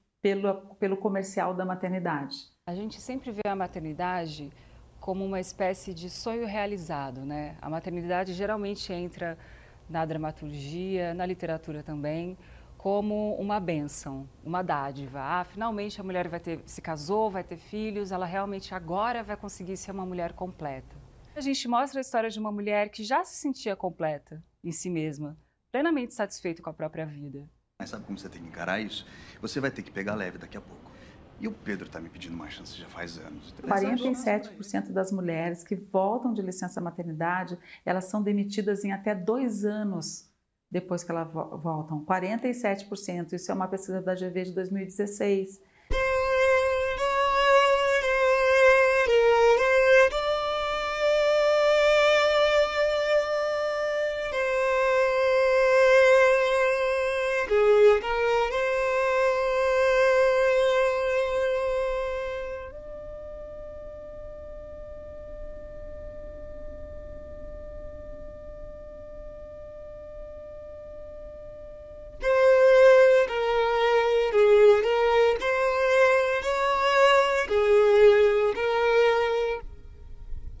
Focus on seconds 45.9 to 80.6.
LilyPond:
\new Staff \with { instrumentName = "violin" } { \time 4/4 \tempo 4 = 57 c''4 cis''4 c''4 ais'8 c''8 | d''1 | c''2. gis'8 ais'8 | c''1 |
d''1~ | d''1~ | d''4 c''4 ais'4 gis'8 ais'8 | c''4 cis''4 gis'4 ais'4 | }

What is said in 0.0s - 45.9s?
pelo, pelo comercial da maternidade. A gente sempre vê a maternidade como uma espécie de sonho realizado, né? A maternidade geralmente entra na dramaturgia, na literatura também, como uma benção, uma dádiva. Ah, finalmente a mulher vai ter, se casou, vai ter filhos, ela realmente agora vai conseguir ser uma mulher completa. A gente mostra a história de uma mulher que já se sentia completa em si mesma, plenamente satisfeita com a própria vida. Mas sabe como você tem que encarar isso? Você vai ter que pegar leve daqui a pouco. E o Pedro tá me pedindo uma chance já faz anos. 47% das mulheres que voltam de licença maternidade, elas são demitidas em até dois anos depois que elas vo- voltam. 47%. Isso é uma pesquisa da GV de 2016.